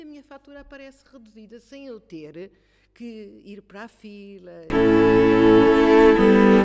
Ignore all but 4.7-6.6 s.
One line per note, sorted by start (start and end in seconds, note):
4.70 5.66 A2
4.70 6.16 C#4
4.70 6.64 E4
4.70 6.64 A4
5.66 6.14 A3
6.16 6.64 G3
6.16 6.64 B3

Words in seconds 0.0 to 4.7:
a minha fatura aparece reduzida sem eu ter que ir para a fila,